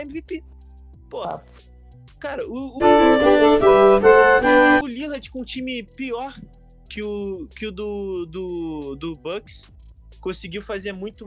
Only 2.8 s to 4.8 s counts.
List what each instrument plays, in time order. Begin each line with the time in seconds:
2.80 tuba D4, viola F4, saxophone A4, clarinet D5
2.98 tuba C4, viola E4
3.20 tuba B3, viola D4, saxophone G4
3.38 tuba A3, saxophone A4
3.60 tuba G3, viola G4, saxophone B4, clarinet E5
4.01 tuba A3, viola A4, saxophone C5, clarinet F#5
4.40 tuba B3, viola D4, saxophone B4, clarinet G5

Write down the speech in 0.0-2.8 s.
MVP. Porra. Cara, o,